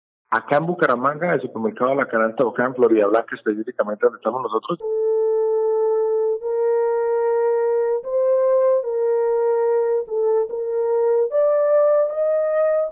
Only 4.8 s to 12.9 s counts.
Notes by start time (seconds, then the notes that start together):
4.80 A4
6.41 A#4
8.03 C5
8.83 A#4
10.07 A4
10.49 A#4
11.30 D5
12.09 D#5